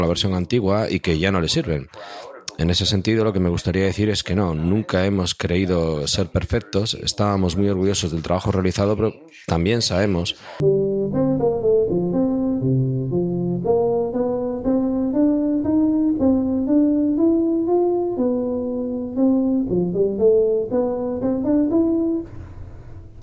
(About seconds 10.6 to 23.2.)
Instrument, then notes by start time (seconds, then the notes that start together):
tuba
10.60 G3
11.13 C4
11.39 A#3
11.61 A3
11.89 F3
12.12 C4
12.61 C3
13.11 F3
13.64 A#3
14.12 B3
14.64 C4
15.13 D4
15.64 D#4
16.19 C4
16.67 D4
17.17 E4
17.67 F4
18.17 B3
19.16 C4
19.69 F3
19.93 G3
20.18 A3
20.70 B3
21.21 C4
21.44 D4
21.70 E4